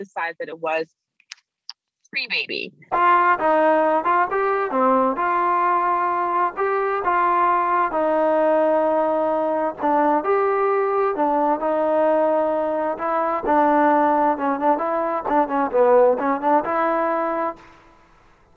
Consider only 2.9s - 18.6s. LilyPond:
\new Staff \with { instrumentName = "trombone" } { \time 4/4 \tempo 4 = 131 f'4 dis'4. f'8 g'4 | c'4 f'2. | g'4 f'2 dis'4~ | dis'2. d'4 |
g'2 d'4 dis'4~ | dis'2 e'4 d'4~ | d'4 cis'8 d'8 e'4 d'8 cis'8 | b4 cis'8 d'8 e'2 | }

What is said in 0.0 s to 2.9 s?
the size that it was pre baby.